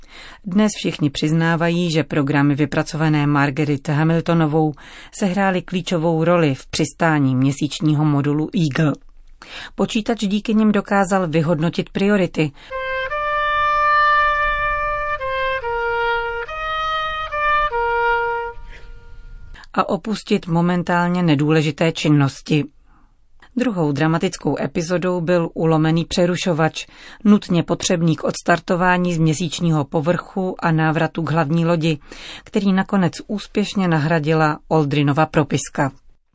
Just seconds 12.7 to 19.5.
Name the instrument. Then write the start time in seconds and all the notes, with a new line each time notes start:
oboe
12.70 C5
13.09 D5
15.19 C5
15.62 A#4
16.47 D#5
17.30 D5
17.70 A#4